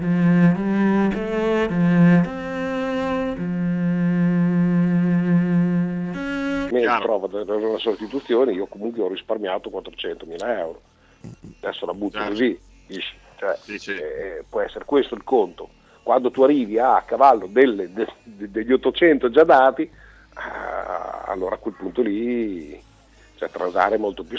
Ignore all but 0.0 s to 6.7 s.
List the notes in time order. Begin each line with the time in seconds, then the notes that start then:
0.00 F3
0.56 G3
1.14 A3
1.69 F3
2.25 C4
3.37 F3
6.14 C#4